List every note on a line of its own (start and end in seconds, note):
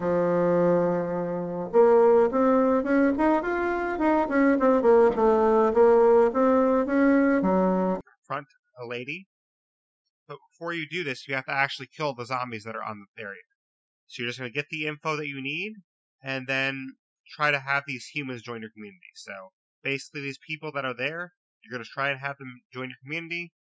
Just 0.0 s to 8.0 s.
0.00 1.69 F3
1.72 2.29 A#3
2.31 2.83 C4
2.83 3.12 C#4
3.17 3.42 D#4
3.42 3.98 F4
3.98 4.27 D#4
4.29 4.57 C#4
4.59 4.82 C4
4.82 5.10 A#3
5.15 5.72 A3
5.73 6.30 A#3
6.33 6.86 C4
6.86 7.41 C#4
7.41 7.98 F#3